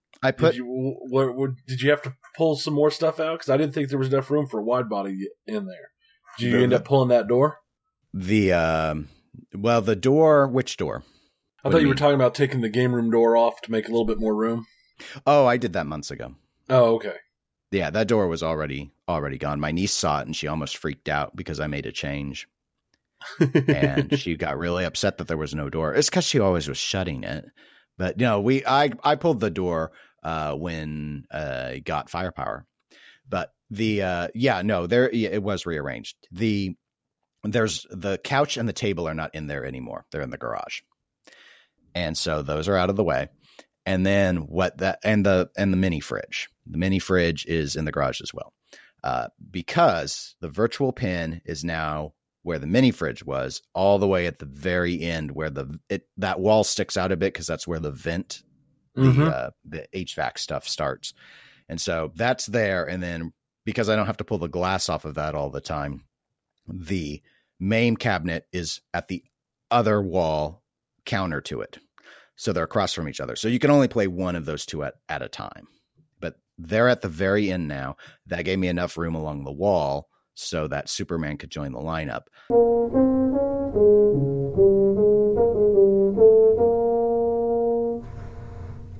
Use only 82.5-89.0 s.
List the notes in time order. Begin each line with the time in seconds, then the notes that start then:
82.50 A#3
82.93 C4
83.32 C#4
83.74 G#3
84.13 C#3
84.56 G3
84.95 G#3
85.36 A#3
85.53 G#3
85.73 G3
86.16 A3
86.57 A#3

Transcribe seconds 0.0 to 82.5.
I put. Did you, what, what, did you have to pull some more stuff out? Because I didn't think there was enough room for a wide body in there. Did you The- end up pulling that door? the um, well, the door. Which door? I What thought you you were talking about taking the game room door off to make a little bit more room. Oh, I did that months ago. Oh, okay. Yeah, that door was already already gone. My niece saw it and she almost freaked out because I made a change. And she got really upset that there was no door. It's because she always was shutting it. But you know, we I I pulled the door uh, when uh, got firepower. But the uh, yeah no there it was rearranged. The there's the couch and the table are not in there anymore. They're in the garage, and so those are out of the way. And then what that and the and the mini fridge. The mini fridge is in the garage as well, uh, because the virtual pin is now where the mini fridge was, all the way at the very end where the it that wall sticks out a bit because that's where the vent, the Mhm. uh, the HVAC stuff starts, and so that's there. And then because I don't have to pull the glass off of that all the time, the main cabinet is at the other wall counter to it. So they're across from each other. So you can only play one of those two at, at a time. But they're at the very end now. That gave me enough room along the wall so that Superman could join the lineup.